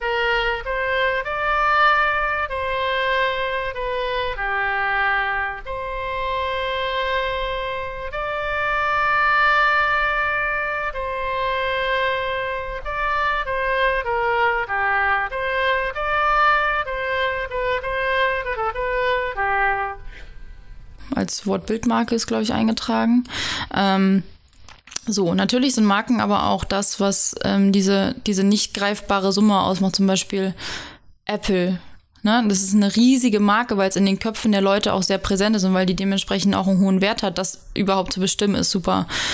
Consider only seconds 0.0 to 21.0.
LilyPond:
\new Staff \with { instrumentName = "oboe" } { \time 4/4 \tempo 4 = 96 ais'4 c''4 d''2 | c''2 b'4 g'4~ | g'4 c''2.~ | c''4 d''2.~ |
d''4. c''2~ c''8~ | c''8 d''4 c''4 ais'4 g'8~ | g'8 c''4 d''4. c''4 | b'8 c''4 b'16 a'16 b'4 g'4 | }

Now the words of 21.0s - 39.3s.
als Wortbildmarke ist, glaube ich, eingetragen. Ähm, so, natürlich sind Marken aber auch das, was ähm, diese, diese nicht greifbare Summe ausmacht. Zum Beispiel Apple Ne? Das ist eine riesige Marke, weil es in den Köpfen der Leute auch sehr präsent ist und weil die dementsprechend auch einen hohen Wert hat. Das überhaupt zu bestimmen, ist super,